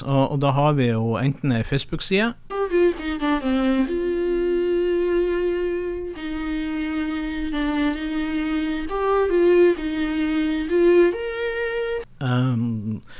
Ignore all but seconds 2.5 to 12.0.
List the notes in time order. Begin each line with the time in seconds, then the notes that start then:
2.50 G4
2.70 F4
2.98 D#4
3.20 D4
3.40 C4
3.87 F4
6.16 D#4
7.52 D4
7.95 D#4
8.89 G4
9.29 F4
9.77 D#4
10.69 F4
11.12 A#4